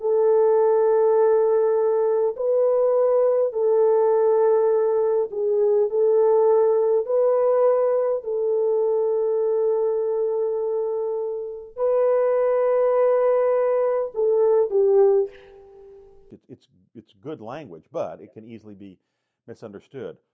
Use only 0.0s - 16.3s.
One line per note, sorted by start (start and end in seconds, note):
0.00 2.35 A4
2.36 3.52 B4
3.52 5.29 A4
5.30 5.89 G#4
5.89 7.06 A4
7.06 8.23 B4
8.23 11.76 A4
11.76 14.11 B4
14.14 14.70 A4
14.70 15.29 G4